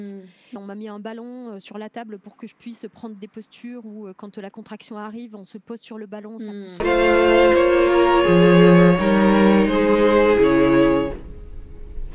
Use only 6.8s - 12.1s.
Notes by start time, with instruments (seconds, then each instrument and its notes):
6.80 cello A3, viola F4, violin C5 F5
7.53 cello A#3, violin C#5
7.90 violin A#4
8.23 cello F3, violin G#4
8.97 cello G3, viola D#4, violin A#4
9.65 cello G#3, violin G#4 C5
10.36 cello C#3, viola E4
10.43 violin C#5